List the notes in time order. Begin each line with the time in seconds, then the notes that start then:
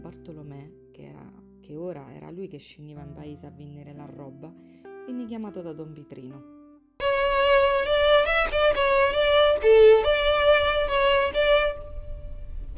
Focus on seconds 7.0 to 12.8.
7.00 C#5
7.85 D5
8.25 E5
8.51 D5
8.75 C#5
9.13 D5
9.62 A4
10.03 D5
10.88 C#5
11.34 D5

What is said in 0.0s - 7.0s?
Bartolomè, che era che ora era lui che scendeva in paese a vendere la roba, venne chiamato da Don Pitrino.